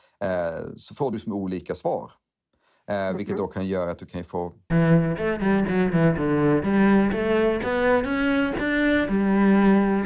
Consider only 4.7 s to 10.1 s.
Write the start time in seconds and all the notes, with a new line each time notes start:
4.70 E3
5.17 A3
5.40 G3
5.68 F#3
5.92 E3
6.17 D3
6.62 G3
7.11 A3
7.63 B3
8.04 C#4
8.59 D4
9.08 G3